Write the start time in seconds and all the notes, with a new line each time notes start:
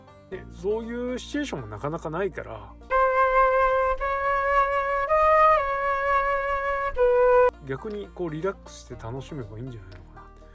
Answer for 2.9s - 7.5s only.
2.90 C5
3.99 C#5
5.08 D#5
5.57 C#5
6.96 B4